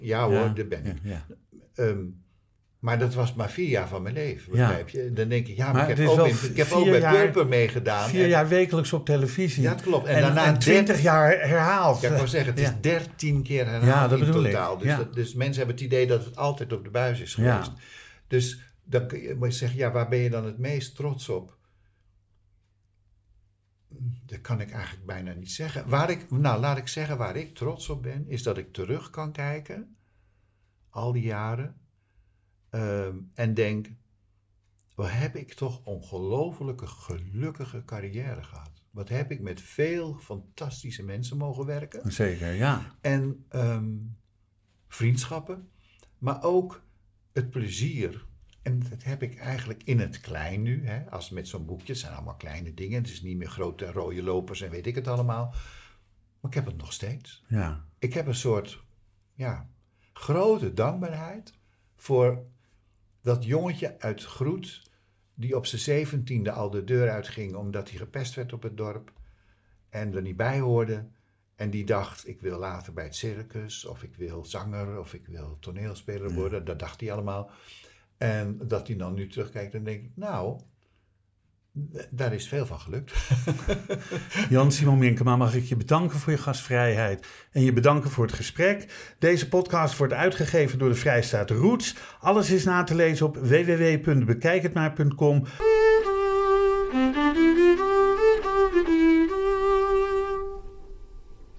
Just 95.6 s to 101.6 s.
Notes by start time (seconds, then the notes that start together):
95.60 A4
96.04 G4
96.91 C4
97.14 D4
97.35 E4
97.56 F4
97.77 G4
98.17 A4
98.43 G4
98.73 F4
98.86 E4
99.28 G4